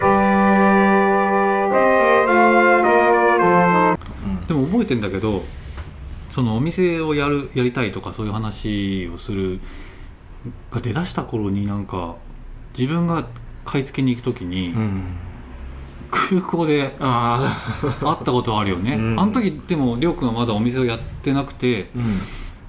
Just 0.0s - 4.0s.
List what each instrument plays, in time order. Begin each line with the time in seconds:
0.00 double bass G3, saxophone G4 B4, trumpet D5
1.70 double bass C4, saxophone C5, trumpet D#5
1.98 double bass A#3
2.25 double bass A3, saxophone F4, trumpet F5
2.82 double bass A#3, saxophone A#4, trumpet D#5
3.12 trumpet D5
3.38 double bass F3, saxophone A4, trumpet C5
3.70 saxophone D#4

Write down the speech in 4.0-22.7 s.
と、うん。でも覚えてんだけどそのお店をやるやりたいとかそういう話をするが出だした頃になんか自分が買い付けに行く時に、うん。空港であ会ったことあるよね、うん。あの時でもりょうくんはまだお店をやってなくてあうん。